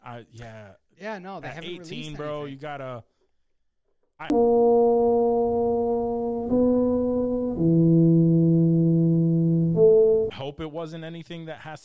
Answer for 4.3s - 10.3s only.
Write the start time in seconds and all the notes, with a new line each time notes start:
4.30 A#3
6.49 B3
7.56 E3
9.74 A3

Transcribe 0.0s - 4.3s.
I yeah. yeah, no, they At haven't 18, released bro, anything. you gotta. I